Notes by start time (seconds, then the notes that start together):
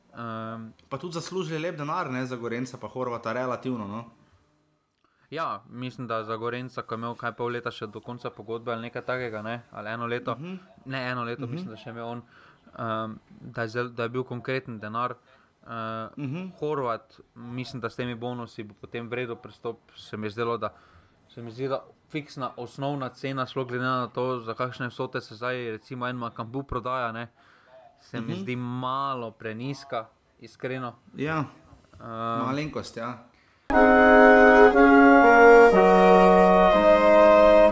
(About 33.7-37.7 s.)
33.70 C4 D#4 G#4 F#5
34.71 C#4 F5
35.21 A#3 A#4
35.70 F#3 F#4 D#5
36.70 G#3 D#4 C5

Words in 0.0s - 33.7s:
Um, pa tudi zaslužili lep denar, ne za Gorenca, pa Horvata, relativno. No? Ja, mislim, da za Gorenca, ki je imel kaj pol leta še do konca pogodbe ali nekaj takega, ne? ali eno leto, uh mhm. -huh. ne eno leto, uh -huh. mislim, da še imel on, um, da, je zel, da je bil konkreten denar. Uh, uh -huh. Horvat, mislim, da s temi bonusi bo potem vredno pristop. Se mi je zdelo, da se mi zdi, da fiksna osnovna cena, sploh glede na to, za kakšne vsote se zdaj, recimo, en Makambu prodaja, ne? se uh -huh. mi mhm. zdi malo preniska, iskreno. Ja, uh, malenkost, ja.